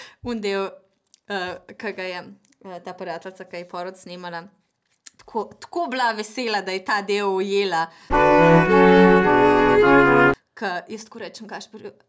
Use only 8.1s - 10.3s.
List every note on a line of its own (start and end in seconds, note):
8.10 8.37 D3
8.10 8.64 D4
8.10 9.80 F#4
8.10 8.67 B4
8.37 8.65 E3
8.67 9.23 F#3
8.67 9.22 C#4
8.67 9.22 A4
9.22 9.79 B2
9.22 9.79 D4
9.22 10.34 G#4
9.81 10.34 C#3
9.81 10.04 C#4
9.81 10.34 F4
10.04 10.32 B3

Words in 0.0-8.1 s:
un del, uh, ki ga je uh, ta prijateljica, ki je porod snimala. Tako, tako bila vesela, da je ta del ujela,